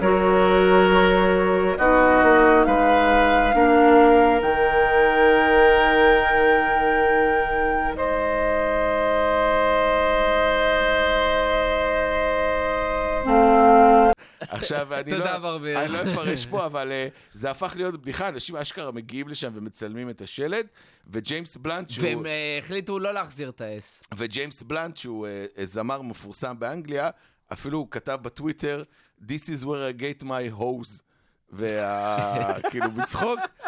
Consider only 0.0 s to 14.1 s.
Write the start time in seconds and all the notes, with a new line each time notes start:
0.00 F#3 F#4 A#4 C#5
1.77 B3 D#4 F#4 D#5
2.22 A#3
2.64 G#3 B4 F5
3.53 A#3 D4 A#4
4.40 D#3 D#4 G5
7.94 G#3 C5 D#5
13.23 A3 C4 F5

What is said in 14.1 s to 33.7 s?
עכשיו, אני לא. אני לא אפרש פה, אבל אה, זה הפך להיות בדיחה, אנשים אשכרה מגיעים לשם ומצלמים את השלט, וג'יימס בלנט, שהוא... והם אה, החליטו לא להחזיר את האס. וג'יימס בלנט, שהוא זמר מפורסם באנגליה, אפילו הוא כתב בטוויטר, This is where I get my hose. וכאילו בצחוק,